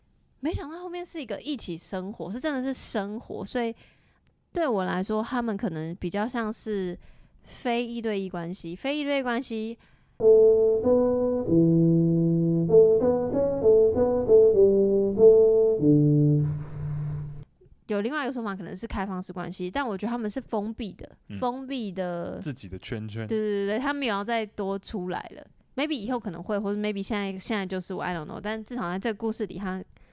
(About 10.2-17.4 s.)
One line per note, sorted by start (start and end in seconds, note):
10.20 10.82 A3
10.83 11.45 B3
11.47 12.69 E3
12.69 12.99 A3
13.00 13.31 B3
13.32 13.62 C#4
13.62 13.93 A3
13.95 14.25 B3
14.27 14.53 A3
14.53 15.15 G3
15.17 15.79 A3
15.79 16.41 D3